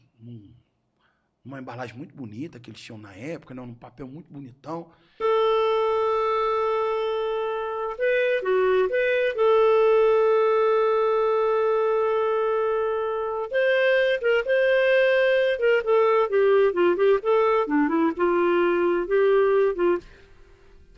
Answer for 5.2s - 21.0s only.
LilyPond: \new Staff \with { instrumentName = "clarinet" } { \time 4/4 \tempo 4 = 130 a'1~ | a'2 b'4 fis'4 | b'4 a'2.~ | a'1~ |
a'2 c''4. ais'8 | c''2~ c''8 ais'8 a'4 | g'4 f'8 g'8 a'4 d'8 e'8 | f'2 g'4. f'8 | }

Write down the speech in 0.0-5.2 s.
num- numa embalagem muito bonita que eles tinham na época, né? num papel muito bonitão.